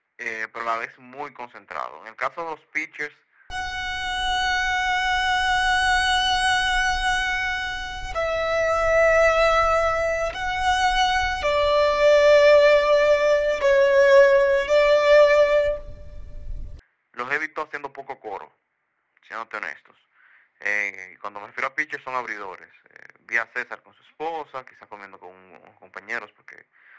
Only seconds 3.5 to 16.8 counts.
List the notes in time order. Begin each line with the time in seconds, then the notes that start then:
3.50 F#5
8.14 E5
10.33 F#5
11.42 D5
13.61 C#5
14.67 D5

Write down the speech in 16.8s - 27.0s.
los he visto haciendo poco coro, siendo honestos. Eh, cuando me refiero a pitchers son abridores. Eh, vi a César con su esposa, quizás comiendo con unos compañeros porque